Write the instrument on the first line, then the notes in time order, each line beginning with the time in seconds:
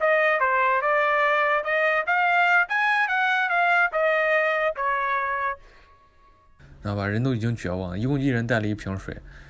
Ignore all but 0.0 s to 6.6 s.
trumpet
0.00 D#5
0.40 C5
0.81 D5
1.63 D#5
2.06 F5
2.68 G#5
3.08 F#5
3.49 F5
3.92 D#5
4.75 C#5